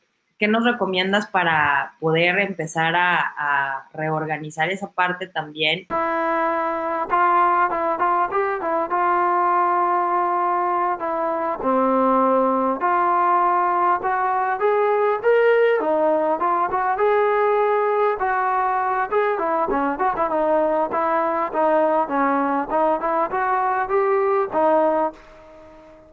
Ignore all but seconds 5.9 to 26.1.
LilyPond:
\new Staff \with { instrumentName = "trombone" } { \time 4/4 \tempo 4 = 100 e'2 f'4 e'8 f'8 | g'8 e'8 f'2.~ | f'8 e'4 c'2 f'8~ | f'4. fis'4 gis'4 ais'8~ |
ais'8 dis'4 f'8 fis'8 gis'4.~ | gis'8 fis'4. gis'8 e'8 cis'8 fis'16 e'16 | dis'4 e'4 dis'4 cis'4 | dis'8 e'8 fis'4 g'4 dis'4 | }